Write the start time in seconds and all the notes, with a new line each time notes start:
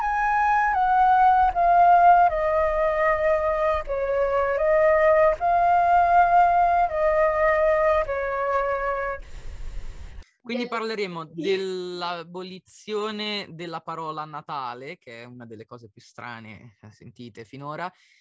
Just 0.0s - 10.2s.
0.00 G#5
0.73 F#5
1.53 F5
2.29 D#5
3.87 C#5
4.57 D#5
5.40 F5
6.89 D#5
8.06 C#5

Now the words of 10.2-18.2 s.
Quindi parleremo dell'abolizione della parola Natale, che è una delle cose più strane sentite finora,